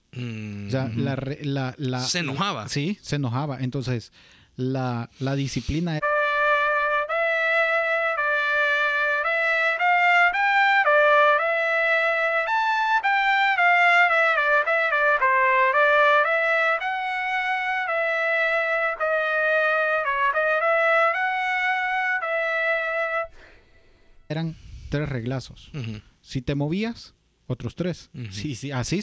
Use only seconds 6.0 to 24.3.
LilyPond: \new Staff \with { instrumentName = "trumpet" } { \time 4/4 \tempo 4 = 111 d''2 e''2 | d''2 e''4 f''4 | g''4 d''4 e''2 | a''4 g''4 f''4 e''8 d''8 |
e''8 d''8 c''4 d''4 e''4 | fis''2 e''2 | dis''2 cis''8 dis''8 e''4 | fis''2 e''2 | }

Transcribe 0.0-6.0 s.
Mm. O sea, la, re- la, la- Se enojaba. Sí, se enojaba. Entonces, la, la disciplina